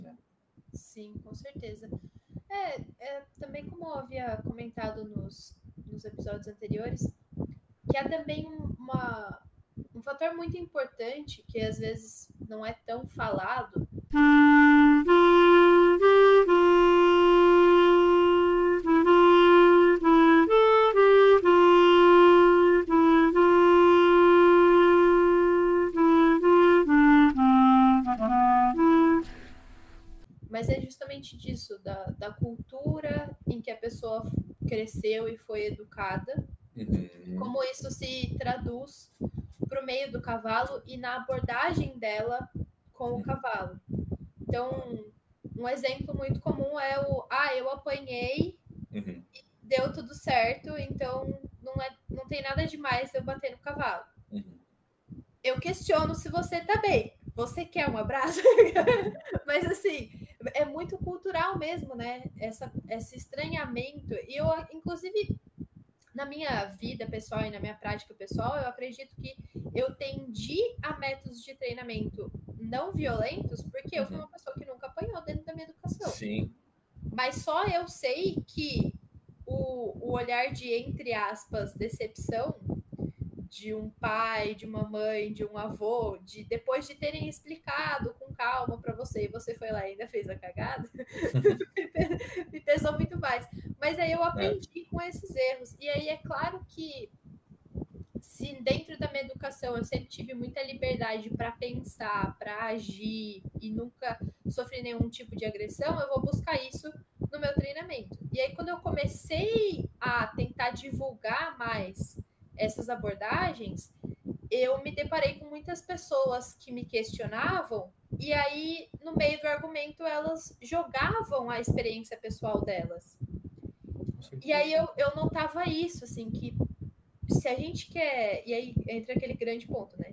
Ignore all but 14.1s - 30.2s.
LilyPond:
\new Staff \with { instrumentName = "clarinet" } { \time 4/4 \tempo 4 = 127 d'2 f'2 | g'4 f'2.~ | f'2 e'8 f'4.~ | f'8 e'4 a'4 g'4 f'8~ |
f'2~ f'8 e'4 f'8~ | f'1~ | f'4 e'4 f'4 d'4 | c'4. b16 a16 b4 e'4 | }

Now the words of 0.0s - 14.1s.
Né? Sim, com certeza. É, é, também como eu havia comentado nos, nos episódios anteriores, que há também uma, um fator muito importante que às vezes não é tão falado,